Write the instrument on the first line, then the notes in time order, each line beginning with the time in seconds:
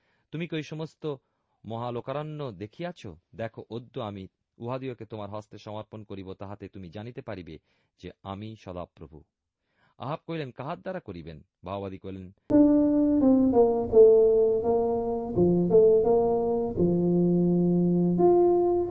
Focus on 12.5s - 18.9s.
tuba
12.50 D4
13.20 C4
13.53 A#3
13.92 A3
14.63 A#3
15.35 F3
15.69 A3
16.04 A#3
16.77 F3
18.18 F4